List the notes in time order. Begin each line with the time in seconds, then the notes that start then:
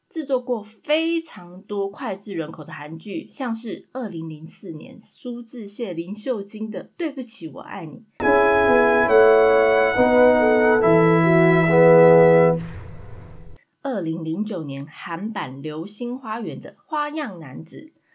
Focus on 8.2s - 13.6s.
8.20 C#4 E4 G#4 G#5
8.67 B3
9.06 A3 C#5 F#5
9.94 B3 D#4 B4
10.39 A4
10.80 E3 E4 E5
11.23 F#4
11.68 B3 G#4